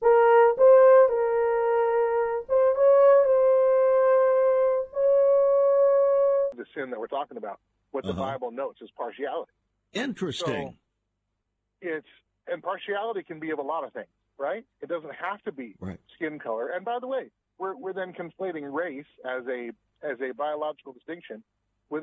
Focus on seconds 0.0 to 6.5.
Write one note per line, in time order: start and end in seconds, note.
0.01 0.56 A#4
0.57 1.08 C5
1.08 2.45 A#4
2.48 2.75 C5
2.75 3.24 C#5
3.24 4.88 C5
4.92 6.52 C#5